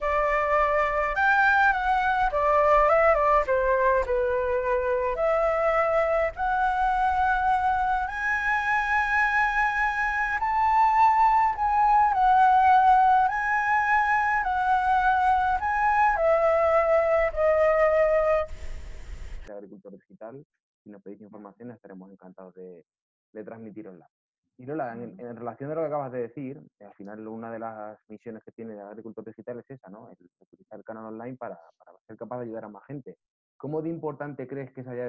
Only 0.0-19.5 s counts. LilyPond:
\new Staff \with { instrumentName = "flute" } { \time 4/4 \tempo 4 = 104 d''2 g''4 fis''4 | d''4 e''8 d''8 c''4 b'4~ | b'4 e''2 fis''4~ | fis''2 gis''2~ |
gis''2 a''2 | gis''4 fis''2 gis''4~ | gis''4 fis''2 gis''4 | e''2 dis''2 | }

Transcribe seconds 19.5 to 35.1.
de Agricultor Digital, si nos pedís información estaremos encantados de, de transmitirosla. Y Lola, en, relación a lo que acabas de decir, al final una de las misiones que tiene Agricultor Digital es esa, ¿no? El utilizar el canal online para, para ser capaz de ayudar a más gente. ¿Cómo de importante crees que es a día